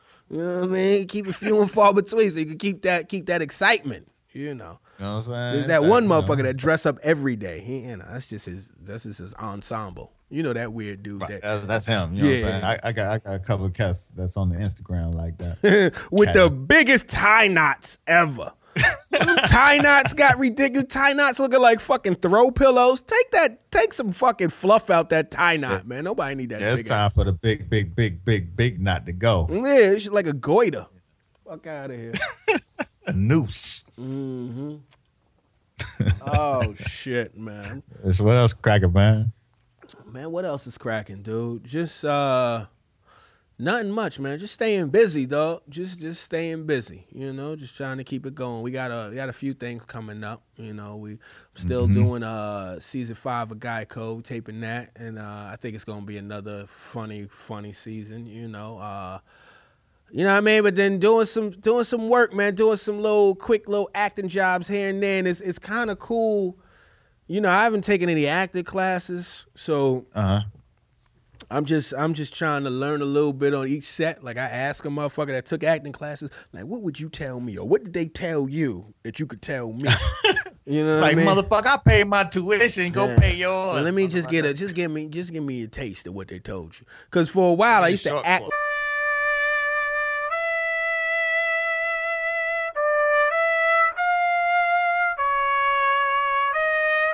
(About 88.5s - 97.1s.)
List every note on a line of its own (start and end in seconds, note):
88.50 90.30 D5
90.30 92.72 E5
92.75 93.30 D5
93.30 93.91 E5
93.97 95.17 F5
95.17 96.53 C#5
96.53 97.13 D#5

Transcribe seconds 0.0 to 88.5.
You know what I mean? Keep it few and far between so you can keep that keep that excitement. You know. You know what I'm saying? There's that one you know, motherfucker that dress up every day. He, you know, that's just his that's just his ensemble. You know that weird dude Right, that That's, that's him. You know what I'm saying? I, I got I got a couple of cats that's on the Instagram like that. with Cat. the biggest tie knots ever. Tie knots got ridiculous. Tie knots looking like fucking throw pillows. Take that. Take some fucking fluff out that tie knot, man. Nobody need that. Yeah, it's time for the big, big, big, big, big knot to go. Yeah, it's like a goiter. Fuck out of here. A noose. oh shit, man. That's what else cracking, man. Man, what else is cracking, dude? Just uh nothing much, man. Just staying busy, dog. Just just staying busy. You know, just trying to keep it going. We got a we got a few things coming up. You know, we still doing uh season five of Guy Code, taping that, and uh I think it's gonna be another funny, funny season. You know, uh. You know what I mean? But then doing some doing some work, man, doing some little quick little acting jobs here and there, and it's it's kind of cool. You know, I haven't taken any acting classes, so Uh huh. I'm just I'm just trying to learn a little bit on each set. Like I ask a motherfucker that took acting classes, like, what would you tell me, or what did they tell you that you could tell me? you know, what Like I mean? motherfucker, I paid my tuition. Go Yeah. pay yours. Well, let me just get a just give me just give me a taste of what they told you. Because for a while I used to act course.